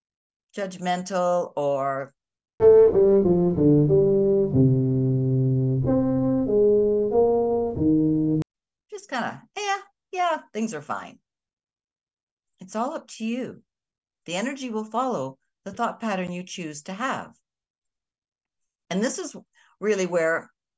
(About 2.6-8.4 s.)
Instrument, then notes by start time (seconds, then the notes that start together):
tuba
2.60 A3
2.92 G3
3.23 F3
3.56 D3
3.87 G3
4.53 C3
5.86 C4
6.46 G#3
7.11 A#3
7.76 D#3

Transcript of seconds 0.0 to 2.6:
judgmental or